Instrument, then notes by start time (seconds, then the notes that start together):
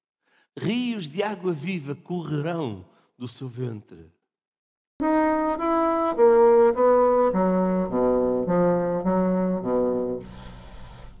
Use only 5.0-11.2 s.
bassoon
5.00 D#4
5.58 E4
6.16 A#3
6.74 B3
7.32 F#3
7.88 B2
8.46 F3
9.03 F#3
9.61 B2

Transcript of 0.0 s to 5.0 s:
Rios de água viva correrão do seu ventre.